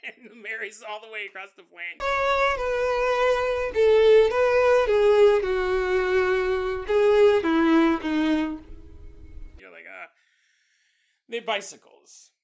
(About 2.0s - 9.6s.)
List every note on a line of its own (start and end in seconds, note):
2.00 2.57 C#5
2.57 3.71 B4
3.74 4.30 A4
4.30 4.87 B4
4.87 5.42 G#4
5.42 6.85 F#4
6.87 7.43 G#4
7.43 8.00 E4
8.01 8.58 D#4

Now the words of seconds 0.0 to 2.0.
And Mary's all the way across the plant.